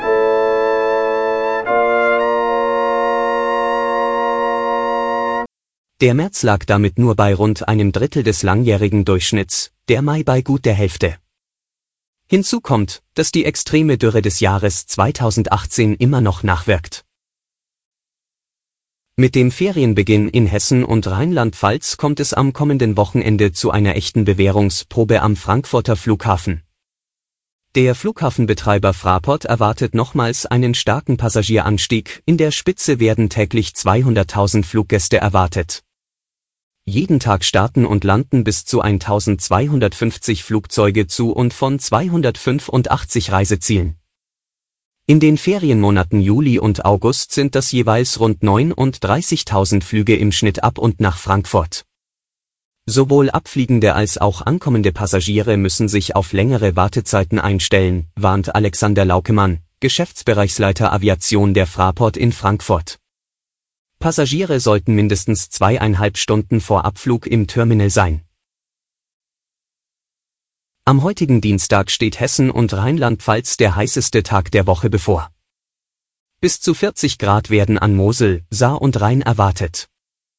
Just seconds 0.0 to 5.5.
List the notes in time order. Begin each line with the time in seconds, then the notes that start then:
0.00 A3 E4 C#5 A5
1.65 A#3 F4 D5 F5
2.18 A#5
2.46 C#5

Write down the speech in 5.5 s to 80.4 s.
Der März lag damit nur bei rund einem Drittel des langjährigen Durchschnitts, der Mai bei gut der Hälfte. Hinzu kommt, dass die extreme Dürre des Jahres 2018 immer noch nachwirkt. Mit dem Ferienbeginn in Hessen und Rheinland-Pfalz kommt es am kommenden Wochenende zu einer echten Bewährungsprobe am Frankfurter Flughafen. Der Flughafenbetreiber Fraport erwartet nochmals einen starken Passagieranstieg, in der Spitze werden täglich 200.000 Fluggäste erwartet. Jeden Tag starten und landen bis zu 1250 Flugzeuge zu und von 285 Reisezielen. In den Ferienmonaten Juli und August sind das jeweils rund 39.000 Flüge im Schnitt ab und nach Frankfurt. Sowohl abfliegende als auch ankommende Passagiere müssen sich auf längere Wartezeiten einstellen, warnt Alexander Laukemann, Geschäftsbereichsleiter Aviation der Fraport in Frankfurt. Passagiere sollten mindestens zweieinhalb Stunden vor Abflug im Terminal sein. Am heutigen Dienstag steht Hessen und Rheinland-Pfalz der heißeste Tag der Woche bevor. Bis zu 40 Grad werden an Mosel, Saar und Rhein erwartet.